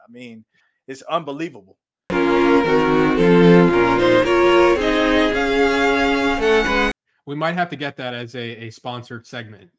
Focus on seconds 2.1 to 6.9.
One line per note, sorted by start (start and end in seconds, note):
2.10 2.64 A#3
2.10 2.64 C#4
2.10 2.64 F4
2.10 3.15 A#4
2.64 3.18 D#3
2.64 3.71 C4
2.64 3.20 F#4
3.15 3.68 F3
3.15 4.23 F4
3.15 3.69 A4
3.68 4.21 A#2
3.68 3.98 C#4
3.68 3.98 A#4
3.98 4.24 D#4
3.98 4.25 C5
4.23 4.75 A#3
4.23 4.77 F4
4.23 4.75 A#4
4.23 4.78 C#5
4.75 5.28 C4
4.75 5.30 D#4
4.75 6.36 G#4
4.75 5.34 D#5
5.30 6.91 C#4
5.30 6.37 C#4
5.30 6.41 F5
6.37 6.64 A3
6.37 6.64 A4
6.37 6.92 F#5
6.64 6.92 G#3
6.64 6.91 B4